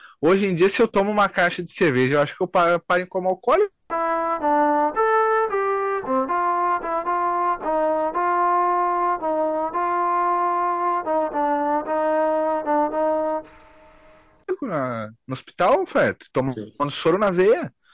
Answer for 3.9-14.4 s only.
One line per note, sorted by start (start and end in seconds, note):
3.90 4.40 E4
4.40 4.93 D4
4.95 5.48 A4
5.49 6.02 G4
6.05 6.28 C4
6.28 6.81 F4
6.82 7.05 E4
7.05 7.58 F4
7.64 8.13 D#4
8.13 9.20 F4
9.20 9.73 D#4
9.73 11.04 F4
11.04 11.31 D#4
11.32 11.85 D4
11.85 12.64 D#4
12.64 12.90 D4
12.90 13.43 D#4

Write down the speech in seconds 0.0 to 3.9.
Hoje em dia, se eu tomo uma caixa de cerveja, eu acho que eu paro, paro como alcoólico